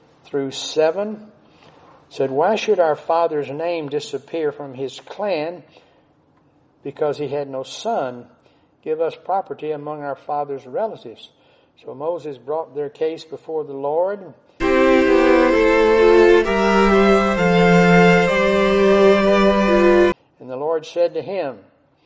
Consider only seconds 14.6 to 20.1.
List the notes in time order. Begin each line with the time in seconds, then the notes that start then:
14.60 C4 E4 G4 C5
15.06 B3
15.51 A3 A4
15.98 F4
16.43 G3 G4 A#4 E5
16.92 C5
17.36 F3 A4 F5
18.27 G3 G4 D5
19.23 B4
19.67 F4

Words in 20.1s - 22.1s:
and the Lord said to him,